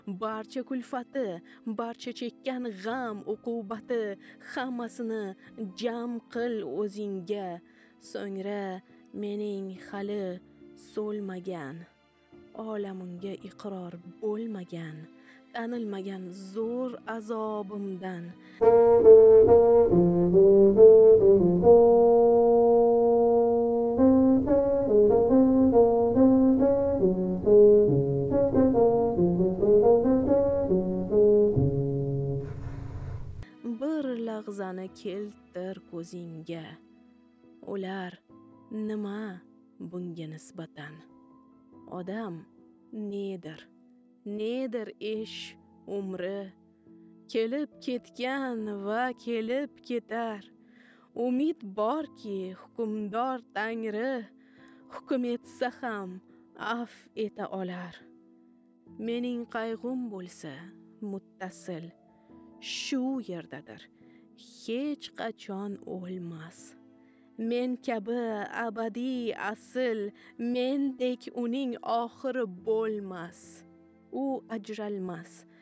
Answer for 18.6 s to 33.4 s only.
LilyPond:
\new Staff \with { instrumentName = "tuba" } { \time 4/4 \tempo 4 = 139 ais4 a4 ais4 f4 | g4 a4 g8 f8 ais4~ | ais1~ | ais8 c'4 cis'4 gis8 ais8 c'8~ |
c'8 ais4 c'4 cis'4 fis8~ | fis8 gis4 cis4 cis'8 c'8 ais8~ | ais8 f8 fis8 gis8 ais8 c'8 cis'4 | fis4 gis4 cis2 | }